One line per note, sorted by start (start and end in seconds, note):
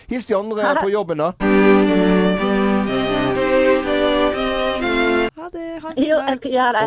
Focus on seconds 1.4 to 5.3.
1.40 1.88 G3
1.40 1.87 B3
1.40 2.36 D4
1.40 1.85 G4
1.85 2.36 F#3
1.85 2.36 A3
1.85 2.82 D5
2.38 2.87 G3
2.38 2.88 B3
2.38 4.79 G4
2.86 3.35 C3
2.86 3.09 C4
2.86 3.34 D#5
3.09 3.33 D4
3.35 3.83 C4
3.35 3.83 D#4
3.35 3.83 C5
3.83 4.31 B3
3.83 4.32 D4
3.83 4.33 D5
4.33 5.29 C4
4.33 4.82 C4
4.33 4.81 D#5
4.79 5.29 A3
4.79 5.28 F4
4.79 5.29 F5